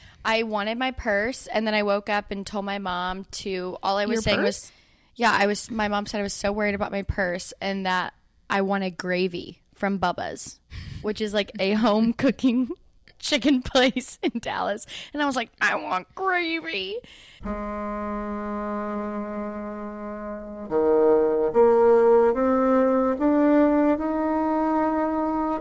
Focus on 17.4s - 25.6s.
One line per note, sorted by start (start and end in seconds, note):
17.44 20.69 G#3
20.69 21.51 D#3
21.53 22.33 A#3
22.33 23.15 C4
23.19 23.98 D4
23.98 25.61 D#4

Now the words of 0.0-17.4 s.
I wanted my purse, and then I woke up and told my mom to. All I was Your saying purse? was, "Yeah, I was." My mom said I was so worried about my purse, and that I wanted gravy from Bubba's, which is like a home cooking chicken place in Dallas, and I was like, "I want gravy."